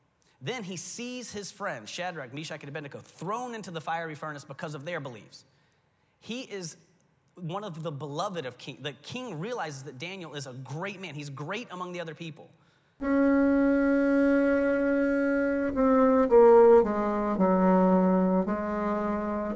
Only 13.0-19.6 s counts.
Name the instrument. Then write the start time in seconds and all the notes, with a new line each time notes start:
bassoon
13.00 C#4
15.74 C4
16.29 A#3
16.83 G#3
17.37 F#3
18.45 G#3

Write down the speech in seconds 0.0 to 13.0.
Then he sees his friends, Shadrach, Meshach, and Abednego, thrown into the fiery furnace because of their beliefs. He is one of the beloved of king. The king realizes that Daniel is a great man. He's great among the other people.